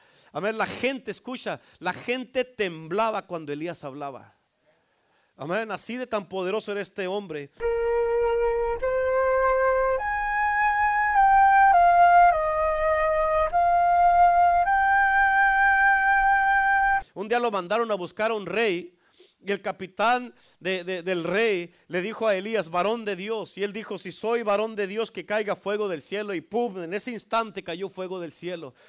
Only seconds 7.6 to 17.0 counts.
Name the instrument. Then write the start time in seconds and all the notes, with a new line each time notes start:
flute
7.60 A#4
8.81 C5
9.98 G#5
11.15 G5
11.73 F5
12.31 D#5
13.51 F5
14.64 G5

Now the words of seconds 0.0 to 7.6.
Amén. La gente, escucha, la gente temblaba cuando Elías hablaba. Amén. Así de tan poderoso era este hombre.